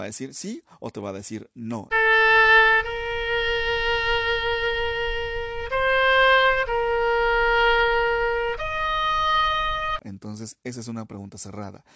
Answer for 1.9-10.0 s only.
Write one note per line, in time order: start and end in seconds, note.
1.91 2.84 A4
2.84 5.69 A#4
5.70 6.66 C5
6.67 8.57 A#4
8.58 9.99 D#5